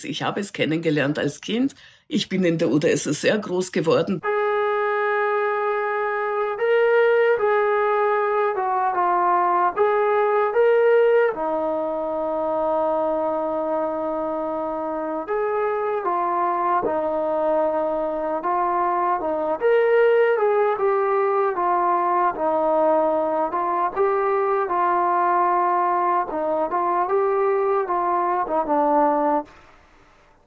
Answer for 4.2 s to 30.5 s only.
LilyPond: \new Staff \with { instrumentName = "trombone" } { \time 4/4 \tempo 4 = 76 gis'2. ais'4 | gis'4. fis'8 f'4 gis'4 | ais'4 dis'2.~ | dis'2 gis'4 f'4 |
dis'2 f'4 dis'8 ais'8~ | ais'8 gis'8 g'4 f'4 dis'4~ | dis'8 f'8 g'4 f'2 | dis'8 f'8 g'4 f'8. dis'16 d'4 | }